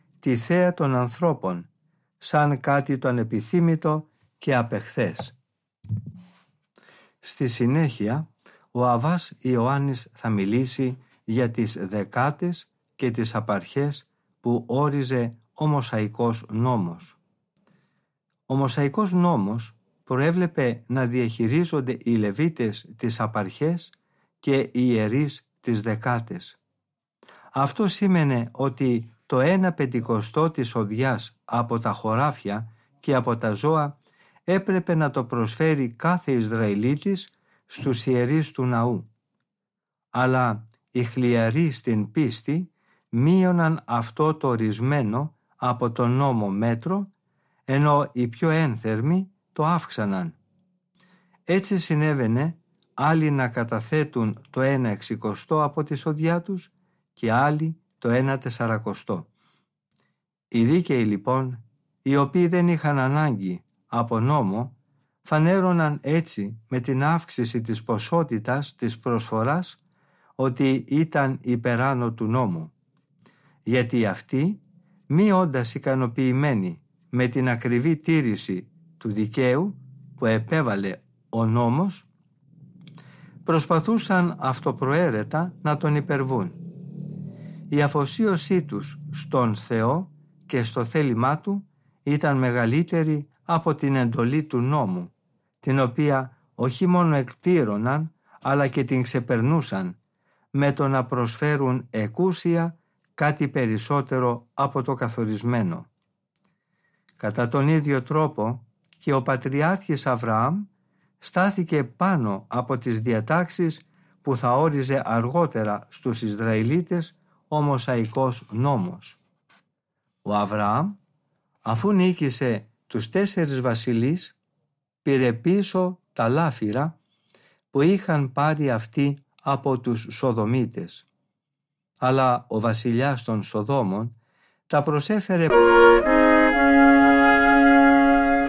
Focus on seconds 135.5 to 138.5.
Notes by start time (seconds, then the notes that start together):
135.50 A#3 F4 A#4 C#5
136.00 C4 D#4 G#4 D#5
136.51 C#4 F5
137.01 C#3
137.49 C#4